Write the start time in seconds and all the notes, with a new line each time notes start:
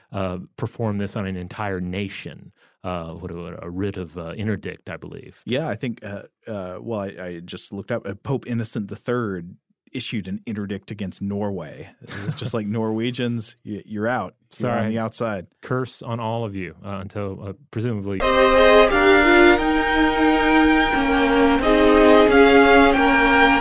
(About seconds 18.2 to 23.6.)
18.20 C4 G4 C5 D#5
18.55 G#4
18.89 D4 G4 A#4 F5
19.24 F4
19.57 D#4 G5
20.93 A#3 C#4
21.59 C4 D#4 G#4 D#5
22.28 C#4 F5
22.93 A#3 A#4 G5